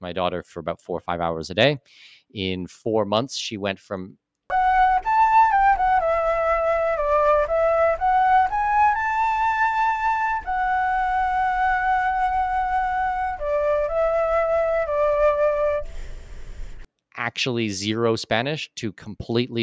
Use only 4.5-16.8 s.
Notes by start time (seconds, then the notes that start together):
4.50 F#5
5.04 A5
5.51 G5
5.77 F#5
6.00 E5
6.97 D5
7.47 E5
7.98 F#5
8.50 G#5
8.94 A5
10.44 F#5
13.39 D5
13.88 E5
14.86 D5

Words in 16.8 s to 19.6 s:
actually zero Spanish to completely